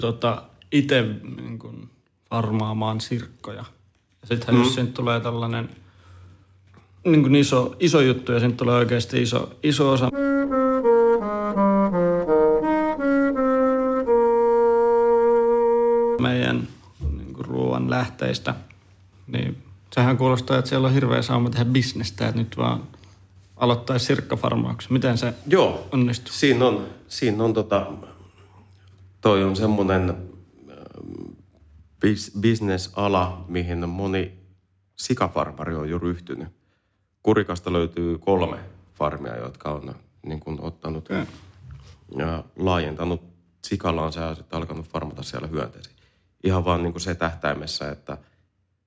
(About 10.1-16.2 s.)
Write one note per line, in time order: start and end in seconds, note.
10.10 10.46 C#4
10.49 10.82 C4
10.82 11.18 A#3
11.19 11.54 G#3
11.54 11.90 G3
11.90 12.25 F3
12.25 12.61 D#3
12.61 12.96 D#4
12.97 13.33 C#4
13.33 14.05 C4
14.05 16.19 A#3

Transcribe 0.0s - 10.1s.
tota itse niin kun, farmaamaan sirkkoja. Ja sittenhän mm. jos siitä tulee tällainen niin kuin iso, iso juttu ja siitä tulee oikeasti iso, iso osa